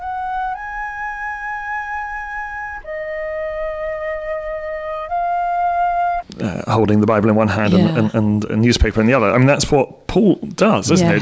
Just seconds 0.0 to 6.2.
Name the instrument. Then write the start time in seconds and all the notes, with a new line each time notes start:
flute
0.00 F#5
0.54 G#5
2.84 D#5
5.08 F5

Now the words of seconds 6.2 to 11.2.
uh, holding the Bible in one hand Yeah. and, and, and a newspaper in the other. I mean, that's what Paul does, isn't Yes.